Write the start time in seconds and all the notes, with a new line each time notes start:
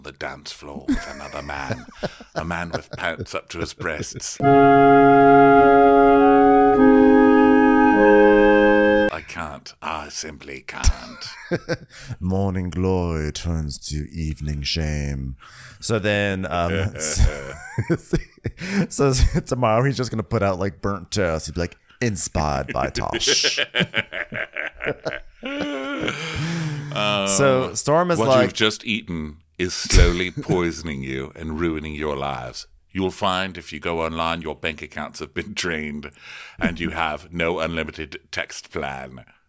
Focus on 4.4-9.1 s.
4.40 C#3 C#4 G#4 F5
5.57 C#4
6.16 F#5
6.74 C4 D#4 G#5
7.92 G#3 C5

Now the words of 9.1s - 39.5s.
I can't. I simply can't. morning glory turns to evening shame. So then, um, so, tomorrow he's just gonna put out like burnt toast. He'd be like, inspired by Tosh. so Storm is what like, you've just eaten is slowly poisoning you and ruining your lives. You'll find if you go online, your bank accounts have been drained and you have no unlimited text plan.